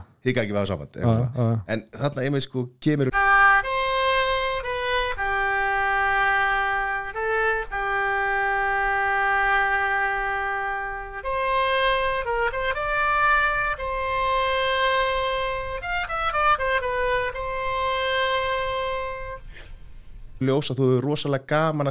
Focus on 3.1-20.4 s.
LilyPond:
\new Staff \with { instrumentName = "oboe" } { \time 4/4 \tempo 4 = 118 g'4 c''2 b'4 | g'1 | a'4 g'2.~ | g'1 |
c''2 ais'8 c''8 d''4~ | d''4 c''2.~ | c''4 f''8 e''8 d''8 c''8 b'4 | c''1 | }